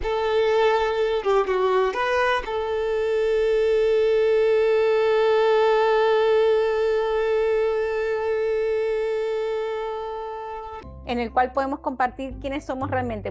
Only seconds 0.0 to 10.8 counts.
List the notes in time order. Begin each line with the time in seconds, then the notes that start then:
0.02 A4
1.23 G4
1.47 F#4
1.93 B4
2.45 A4